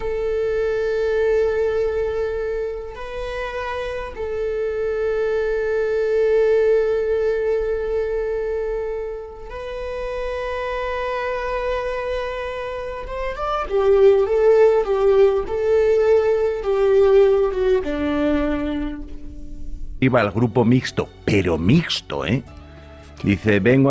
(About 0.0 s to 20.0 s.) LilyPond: \new Staff \with { instrumentName = "viola" } { \time 4/4 \tempo 4 = 101 a'1~ | a'4 b'2 a'4~ | a'1~ | a'1 |
b'1~ | b'2 c''8 d''8 g'4 | a'4 g'4 a'2 | g'4. fis'8 d'2 | }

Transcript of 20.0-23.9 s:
iba al grupo mixto, pero mixto, ¿eh? Dice, vengo